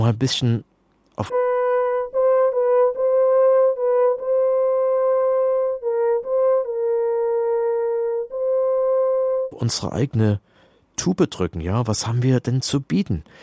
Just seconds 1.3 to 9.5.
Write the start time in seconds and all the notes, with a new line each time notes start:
1.30 B4
2.13 C5
2.52 B4
2.95 C5
3.76 B4
4.19 C5
5.81 A#4
6.23 C5
6.65 A#4
8.30 C5